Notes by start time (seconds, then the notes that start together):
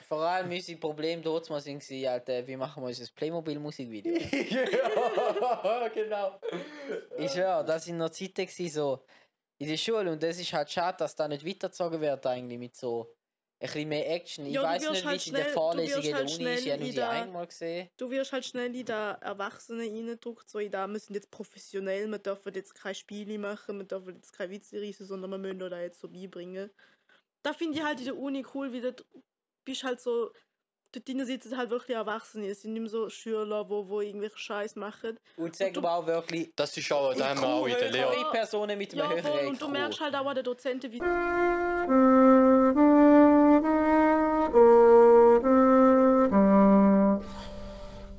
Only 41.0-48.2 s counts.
41.00 F4
41.87 C4
42.74 D4
43.61 D#4
44.52 A#3
45.41 C4
46.30 G3